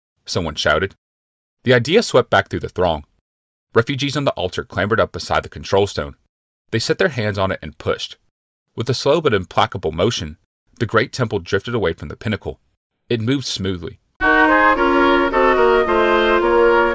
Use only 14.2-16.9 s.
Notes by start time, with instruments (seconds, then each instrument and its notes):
14.20 clarinet D#4, bassoon D#4, oboe F#4, flute A#4
14.47 oboe G#4, flute C5
14.74 bassoon C#4, clarinet F4, oboe A#4, flute C#5
15.30 bassoon C4, clarinet F#4, oboe A4, flute D#5
15.56 bassoon A#3, oboe A#4
15.84 bassoon A3, clarinet F4, oboe C5
16.40 bassoon A#3, oboe A#4, flute C#5